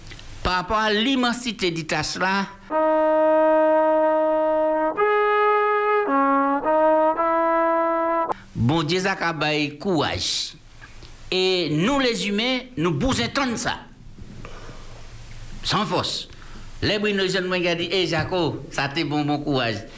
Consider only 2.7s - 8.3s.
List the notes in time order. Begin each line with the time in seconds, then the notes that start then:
2.70 D#4
4.97 G#4
6.06 C#4
6.64 D#4
7.16 E4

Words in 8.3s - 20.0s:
bon Dieu, ça courage. Et nous, les humains, nous bousentons ça. Sans force. Les brino jeunes m'ont dit, hé Jaco, ça t'est bon, bon courage.